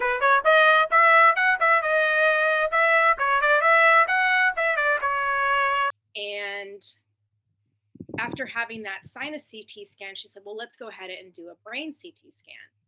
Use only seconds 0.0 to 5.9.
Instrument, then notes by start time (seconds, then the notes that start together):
trumpet
0.00 B4
0.20 C#5
0.44 D#5
0.90 E5
1.35 F#5
1.60 E5
1.82 D#5
2.71 E5
3.18 C#5
3.41 D5
3.61 E5
4.07 F#5
4.56 E5
4.76 D5
5.01 C#5